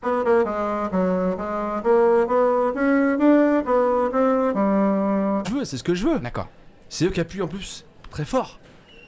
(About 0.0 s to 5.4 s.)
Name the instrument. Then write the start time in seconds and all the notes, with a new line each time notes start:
bassoon
0.02 B3
0.25 A#3
0.44 G#3
0.91 F#3
1.37 G#3
1.83 A#3
2.27 B3
2.74 C#4
3.18 D4
3.65 B3
4.11 C4
4.54 G3